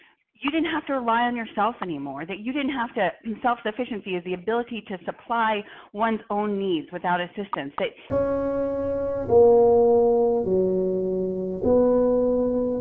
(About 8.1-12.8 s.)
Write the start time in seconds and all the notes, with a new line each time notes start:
8.10 C#4
9.28 A#3
10.44 F#3
11.63 B3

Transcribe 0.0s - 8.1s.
you didn't have to rely on yourself anymore that you didn't have to self-sufficiency is the ability to supply one's own needs without assistance that